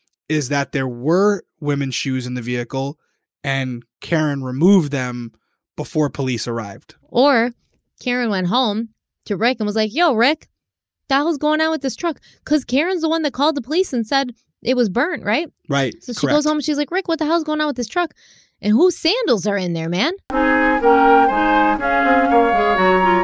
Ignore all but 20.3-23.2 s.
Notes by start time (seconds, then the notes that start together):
20.30 C4 D#4 G#4 G#5
20.80 A#3 C#4 A#4 G5
21.27 G#3 D#4 C5 G#5
21.77 C#4 G#4 F5
22.04 C4
22.30 A#3 C#5
22.52 G#3 G#4
22.74 F#3 F#4 A#5
23.02 F4